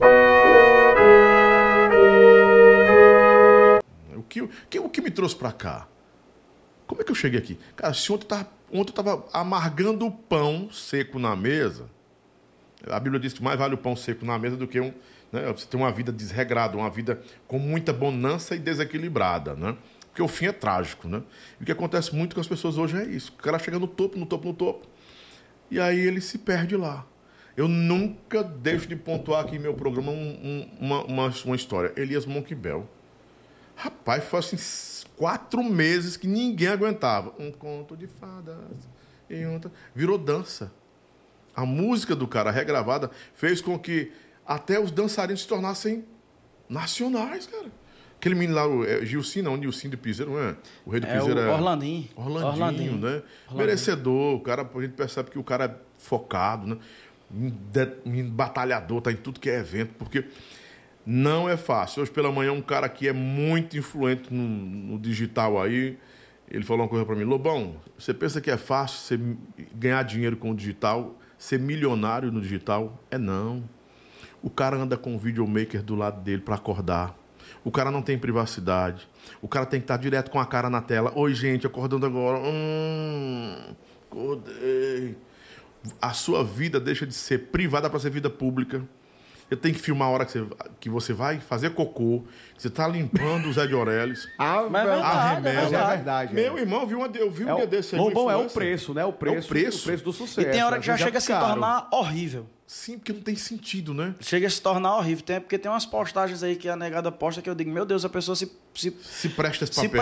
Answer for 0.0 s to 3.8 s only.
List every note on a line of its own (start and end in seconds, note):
0.00 0.48 B3
0.00 0.95 F#4
0.00 1.91 B4
0.00 0.94 D#5
0.50 0.98 A#3
0.94 1.94 G#3
0.94 1.89 G#4
0.94 1.89 E5
1.89 2.87 G3
1.89 2.85 A#4
1.89 3.80 D#5
2.85 3.81 G#3
2.85 3.81 G#4
2.85 3.80 B4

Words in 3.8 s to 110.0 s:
O que, o que, o que me trouxe para cá? Como é que eu cheguei aqui? Cara, se ontem eu tava, ontem eu tava amargando o pão seco na mesa, a Bíblia diz que mais vale o pão seco na mesa do que um, né, você ter uma vida desregrada, uma vida com muita bonança e desequilibrada, né? Porque o fim é trágico, né? E o que acontece muito com as pessoas hoje é isso. O cara chega no topo, no topo, no topo, e aí ele se perde lá. Eu nunca deixo de pontuar aqui em meu programa um- um- uma, uma, uma história. Elias Monkbel. Rapaz, foi assim quatro meses que ninguém aguentava. Um conto de fadas. E outra. Virou dança. A música do cara regravada fez com que até os dançarinos se tornassem nacionais, cara. Aquele menino lá, o é, Gilcim, não, Nilcim do Piseiro, não é? O rei do É o Piseiro é. Orlandinho. Orlandinho, Orlandinho. né? Orlandinho. Merecedor, o cara, a gente percebe que o cara é focado, né? De- batalhador, tá em tudo que é evento, porque não é fácil. Hoje pela manhã um cara que é muito influente no, no digital aí, ele falou uma coisa pra mim, Lobão, você pensa que é fácil você ganhar dinheiro com o digital, ser milionário no digital? É não. O cara anda com o videomaker do lado dele para acordar. O cara não tem privacidade. O cara tem que estar direto com a cara na tela. Oi, gente, acordando agora. Hum, acordei. A sua vida deixa de ser privada para ser vida pública. Você tem que filmar a hora que você, que você vai fazer cocô, que você está limpando o Zé de Aurelis. Ah, Mas é verdade, a é remela. Mas é verdade. verdade. Meu é. irmão, viu uma, eu vi um É dia o, desse aí. Lobão, é o preço, né? O preço, preço. o preço do E sucesso. tem hora que já é chega a se tornar horrível. Sim, porque não tem sentido, né? Chega a se tornar horrível. Tem, porque tem umas postagens aí que a negada posta que eu digo, meu Deus, a pessoa se, se, Se presta esse se papel.